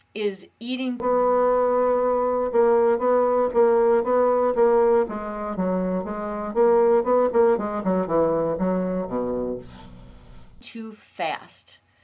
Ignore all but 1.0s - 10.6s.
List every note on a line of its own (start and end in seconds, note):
1.00 2.51 B3
2.52 2.98 A#3
2.98 3.48 B3
3.53 4.03 A#3
4.03 4.54 B3
4.55 5.05 A#3
5.08 5.56 G#3
5.56 6.04 F#3
6.04 6.54 G#3
6.54 7.03 A#3
7.03 7.28 B3
7.33 7.57 A#3
7.57 7.83 G#3
7.84 8.06 F#3
8.06 8.57 E3
8.58 9.07 F#3
9.07 9.57 B2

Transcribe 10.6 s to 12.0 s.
too fast.